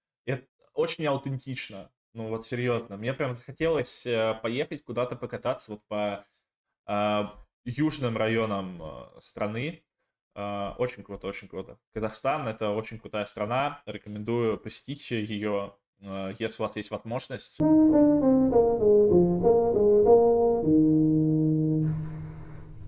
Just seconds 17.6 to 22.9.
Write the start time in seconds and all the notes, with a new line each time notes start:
17.60 D#4
17.92 D4
18.21 C4
18.52 A#3
18.79 G#3
19.10 F3
19.43 A#3
19.74 G#3
20.05 A#3
20.63 D#3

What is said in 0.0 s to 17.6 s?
это очень аутентично. Ну вот серьезно, мне прям захотелось э, поехать куда-то покататься вот по а, южным районам э, страны. А, Очень круто, очень круто. Казахстан это очень крутая страна. Рекомендую посетить ее, э, если у вас есть возможность.